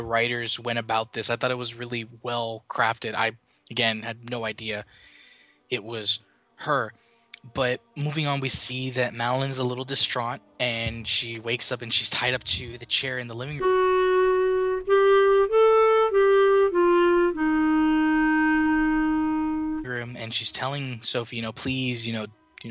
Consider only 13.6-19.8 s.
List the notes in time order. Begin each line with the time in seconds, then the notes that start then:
13.60 F#4
14.87 G4
15.48 A4
16.11 G4
16.71 F4
17.33 D#4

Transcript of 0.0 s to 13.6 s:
writers went about this. I thought it was really well crafted. I again had no idea it was her. but moving on, we see that Madeline's a little distraught and she wakes up and she's tied up to the chair in the living